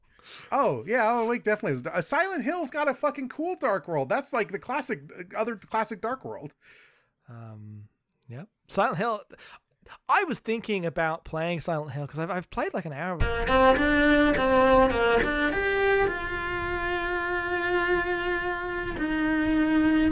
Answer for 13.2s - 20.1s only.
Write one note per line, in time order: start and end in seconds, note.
13.20 13.47 A#3
13.47 13.76 C4
13.76 14.34 D4
14.37 14.90 C4
14.90 15.19 A#3
15.23 15.52 D4
15.52 16.07 G4
16.07 18.96 F4
18.98 20.11 D#4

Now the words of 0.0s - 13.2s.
Oh yeah, Alan Wake definitely is. Uh, Silent Hill's got a fucking cool Dark World. That's like the classic, uh, other classic Dark World. Um, yeah, Silent Hill. I was thinking about playing Silent Hill because I've, I've played like an hour of